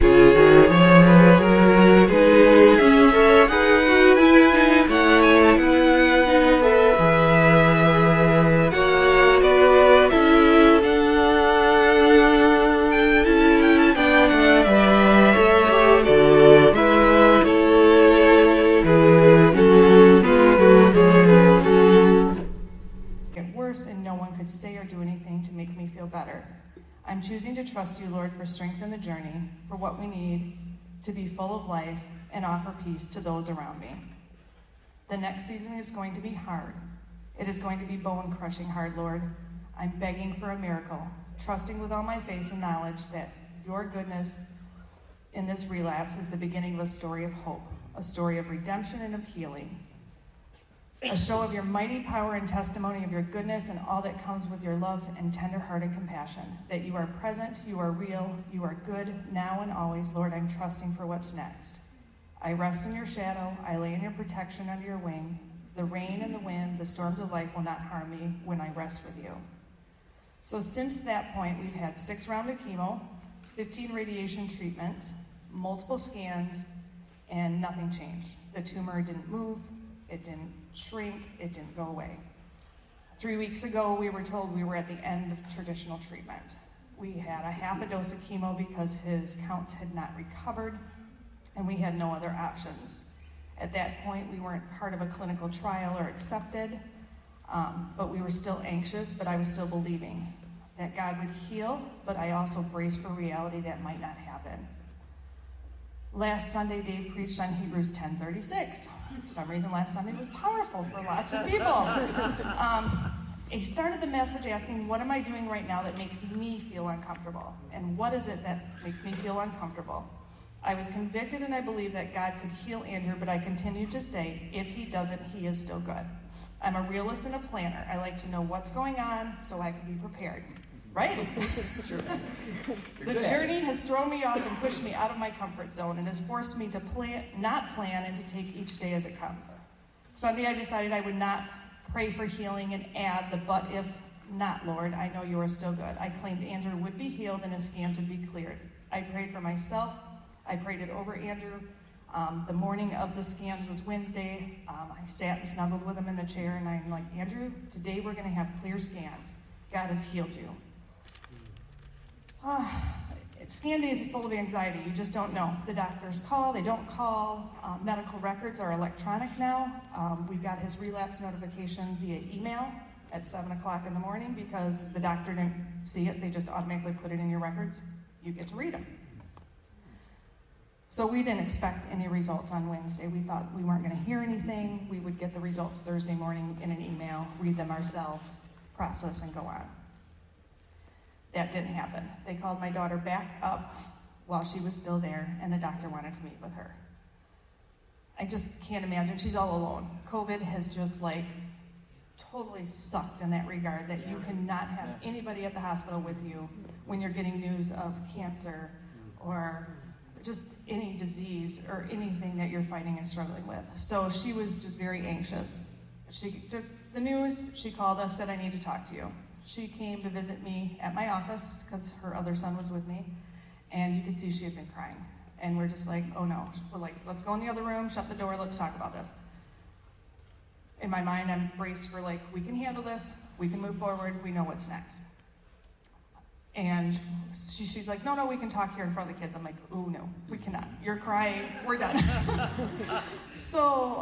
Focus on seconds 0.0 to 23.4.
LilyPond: <<
  \new Staff \with { instrumentName = "violin" } { \time 4/4 \tempo 4 = 86 cis''2. b'4 | e''4 fis''4 gis''4 fis''8 gis''16 a''16 | fis''4. e''2~ e''8~ | e''8 fis''4 d''4 e''4 fis''8~ |
fis''2~ fis''8 g''8 a''8 g''16 a''16 | g''8 fis''8 e''2 d''4 | e''4 cis''2 b'4 | a'4 b'4 cis''8 b'8 a'4 | }
  \new Staff \with { instrumentName = "violin" } { \time 4/4 gis'4 cis''8 b'8 ais'4 gis'4~ | gis'8 cis''8 b'2 cis''4 | b'1~ | b'8 cis''4 b'4 a'4.~ |
a'1 | d''2 cis''4 a'4 | b'4 a'2 gis'4 | fis'4 f'8 fis'8 gis'4 fis'4 | }
  \new Staff \with { instrumentName = "viola" } { \time 4/4 f'8 fis'8 gis'4. fis'8 dis'4 | cis'8 a'8 gis'8 fis'8 e'8 dis'8 e'4~ | e'4 dis'8 a'8 gis'2~ | gis'8 fis'2 e'4 d'8~ |
d'2. e'4 | d'4 b'4 a'8 g'8 fis'4 | e'1 | cis'4 b8 a8 gis8 cis'4. | }
  \new Staff \with { instrumentName = "cello" } { \time 4/4 cis8 dis8 f4 fis4 gis4 | cis'4 dis'4 e'4 a4 | b2 e2~ | e8 ais4 b4 cis'4 d'8~ |
d'2. cis'4 | b8 a8 g4 a4 d4 | gis4 a2 e4 | fis4 gis8 fis8 f4 fis4 | }
>>